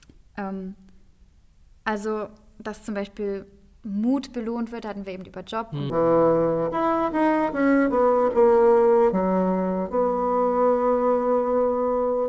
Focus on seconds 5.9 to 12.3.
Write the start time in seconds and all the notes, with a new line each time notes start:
5.90 E3
6.71 E4
7.12 D#4
7.52 C#4
7.89 B3
8.34 A#3
9.11 F#3
9.89 B3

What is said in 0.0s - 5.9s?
ähm, also, dass zum Beispiel Mut belohnt wird, hatten wir eben über Job und Mhm.